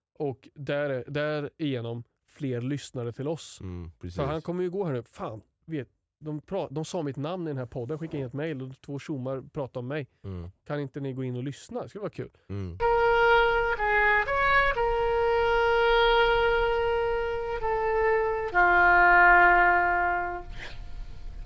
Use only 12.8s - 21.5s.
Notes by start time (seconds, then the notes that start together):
12.80 A#4
13.78 G#4
14.26 C#5
14.75 A#4
17.61 A4
18.52 F4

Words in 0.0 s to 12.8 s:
Och där, därigenom fler lyssnare till oss. Mm. För han kommer ju gå här nu, fan, vet, de, pra, de sa mitt namn i den här podden, skickade in ett mail och två tjommar pratade om mig. Mm. Kan inte ni gå in och lyssna? Det skulle vara kul. Mm.